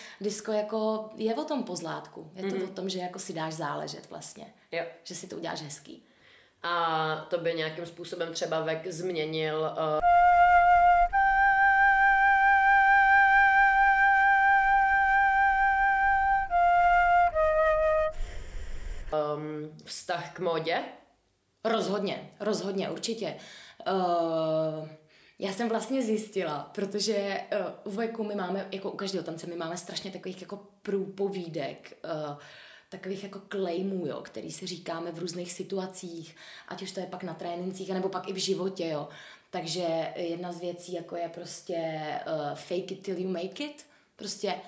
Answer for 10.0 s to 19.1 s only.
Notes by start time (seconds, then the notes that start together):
10.00 F5
11.12 G5
16.49 F5
17.31 D#5